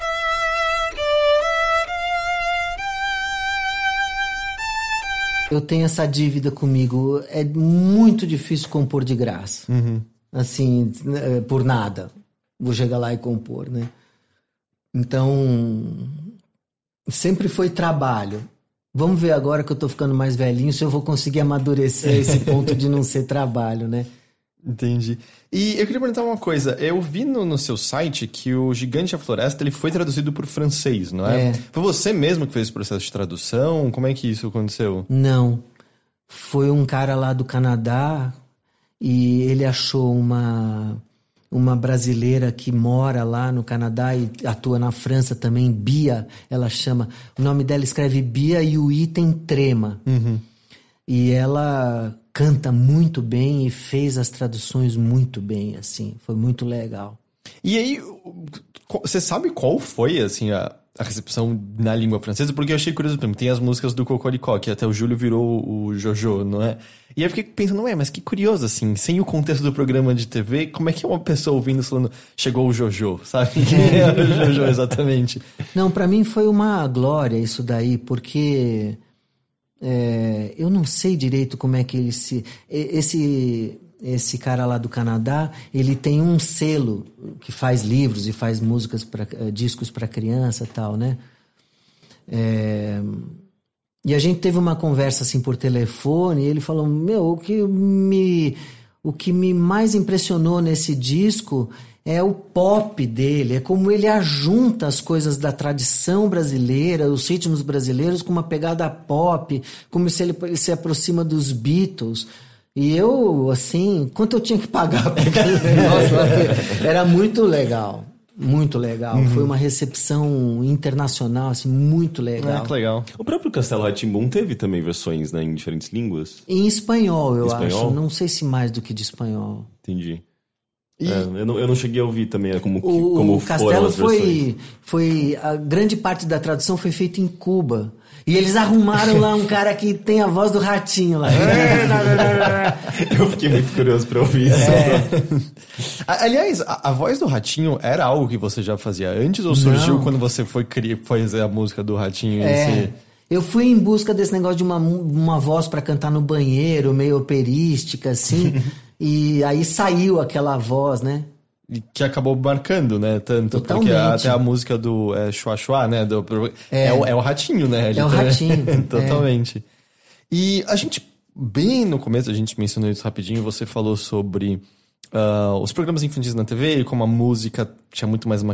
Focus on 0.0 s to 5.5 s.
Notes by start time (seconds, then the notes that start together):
0.00 E5
0.97 D5
1.41 E5
1.86 F5
2.77 G5
4.57 A5
5.02 G5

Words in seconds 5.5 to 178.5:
eu tenho essa dívida comigo. É muito difícil compor de graça. Uhum. Assim, né, por nada. Vou chegar lá e compor, né? Então, sempre foi trabalho. Vamos ver agora que eu tô ficando mais velhinho se eu vou conseguir amadurecer esse ponto de não ser trabalho, né? Entendi. E eu queria perguntar uma coisa. Eu vi no, no seu site que o Gigante da Floresta ele foi traduzido por francês, não é? é? Foi você mesmo que fez esse processo de tradução? Como é que isso aconteceu? Não. Foi um cara lá do Canadá e ele achou uma uma brasileira que mora lá no Canadá e atua na França também, Bia, ela chama. O nome dela escreve Bia e o item trema. Uhum. E ela canta muito bem e fez as traduções muito bem, assim. Foi muito legal. E aí, você sabe qual foi, assim, a, a recepção na língua francesa, porque eu achei curioso, tem as músicas do Cocoricó, que até o Júlio virou o Jojo, não é? E aí eu fiquei pensando, ué, mas que curioso, assim, sem o contexto do programa de TV, como é que uma pessoa ouvindo falando, chegou o Jojo, sabe? Quem era o Jojo exatamente? Não, para mim foi uma glória isso daí, porque é, eu não sei direito como é que ele se... Esse esse cara lá do Canadá, ele tem um selo que faz livros e faz músicas para eh, discos para criança, tal, né? É... E a gente teve uma conversa assim por telefone, e ele falou: "Meu, o que me o que me mais impressionou nesse disco é o pop dele, é como ele ajunta as coisas da tradição brasileira, os ritmos brasileiros com uma pegada pop, como se ele, ele se aproxima dos Beatles. E eu, assim, quanto eu tinha que pagar para aquele negócio lá, era muito legal. Muito legal. Uhum. Foi uma recepção internacional, assim, muito legal. É, que legal. O próprio Castelo Ratimbum teve também versões, né, em diferentes línguas? Em espanhol, eu espanhol? acho. Não sei se mais do que de espanhol. Entendi. É, eu, não, eu não cheguei a ouvir também é como, que- O, como o foram Castelo as versões. foi, foi. A grande parte da tradução foi feita em Cuba. E eles arrumaram lá um cara que tem a voz do ratinho lá. Eu fiquei muito curioso pra ouvir isso. É. Aliás, a, a voz do Ratinho era algo que você já fazia antes ou surgiu Não. quando você foi criar, fazer a música do Ratinho em É. si? Eu fui em busca desse negócio de uma, uma voz pra cantar no banheiro, meio operística, assim. e aí saiu aquela voz, né? Que acabou marcando, né? Tanto porque Totalmente. a- até a música do é, Chua Chua, né? do- é. o, é o Ratinho, né? É o Ratinho, é. Totalmente. E a gente, bem no começo, a gente mencionou isso rapidinho, você falou sobre ah, os programas infantis na TV e como a música tinha muito mais uma